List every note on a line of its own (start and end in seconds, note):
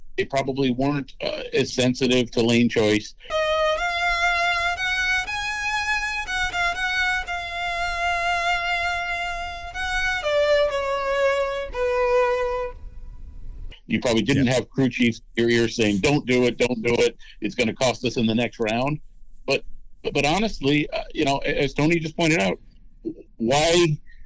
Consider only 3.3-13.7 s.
3.30 3.77 D#5
3.77 4.76 F5
4.76 5.26 F#5
5.26 6.25 G#5
6.27 6.51 F#5
6.52 6.74 F5
6.74 7.24 F#5
7.27 9.73 F5
9.73 10.22 F#5
10.23 10.70 D5
10.70 11.69 C#5
11.73 12.72 B4